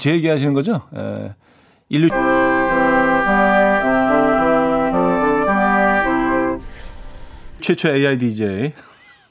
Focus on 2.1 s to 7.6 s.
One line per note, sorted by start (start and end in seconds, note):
2.10 2.68 C3
2.10 2.69 E4
2.10 4.90 G4
2.10 3.22 C5
2.68 3.24 E3
2.68 3.23 C4
3.23 3.81 G3
3.23 3.79 B3
3.23 3.80 D5
3.80 4.07 C3
3.80 5.49 C4
3.80 4.92 E5
4.07 4.35 D3
4.37 4.91 E3
4.91 5.19 F3
4.91 5.46 A4
4.91 6.04 D5
5.20 5.46 D3
5.46 6.02 G3
5.46 6.01 B3
5.46 6.58 G4
6.01 6.60 C3
6.01 6.57 E4
6.01 6.60 C5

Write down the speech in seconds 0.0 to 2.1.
제 얘기 하시는 거죠? 에, 인류